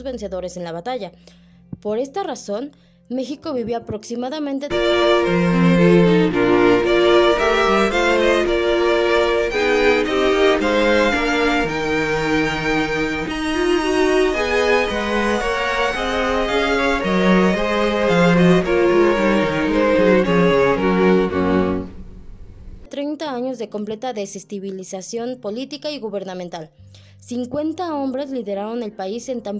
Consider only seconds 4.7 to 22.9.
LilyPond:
<<
  \new Staff \with { instrumentName = "violin" } { \time 4/4 \tempo 4 = 112 d''4 c''2 ais'4 | d''4 e''4 f''8 dis''8 d''4~ | d''4 g''4 dis''4 f''4~ | f''4 g''2. |
ais''2 gis''4 fis''4~ | fis''2 f''4 dis''4~ | dis''4 f''8 dis''8 cis''2 | c''4 cis''4 ais'4 fis'4 | }
  \new Staff \with { instrumentName = "violin" } { \time 4/4 ais'2 a'4 f'4 | ais'2 c''4 ais'4~ | ais'4 gis'4 g'4 c''4 | ais'1 |
dis''1 | cis''4 dis''4. cis''4. | c''2 ais'2~ | ais'8 gis'16 fis'16 gis'4 fis'4 cis'4 | }
  \new Staff \with { instrumentName = "viola" } { \time 4/4 f'4. c'8 f'8 dis'8 d'4 | f'4 g'4 f'2~ | f'4 dis'2. | d'4 dis'2.~ |
dis'8 f'8 fis'4 gis'4 b'4 | ais'4 gis'2 ais'4 | gis'4. fis'8 f'4 dis'4~ | dis'4 cis'2 ais4 | }
  \new Staff \with { instrumentName = "cello" } { \time 4/4 ais4 f2 ais,4 | ais4 a8 g8 a4 ais4~ | ais4 b4 c'8 ais8 gis4 | ais4 dis2. |
dis'2 b4 gis4 | ais4 c'4 cis'4 fis4 | gis4 f4 ais8 gis8 g8 dis8 | gis8 fis8 f8 cis8 fis4 fis,4 | }
>>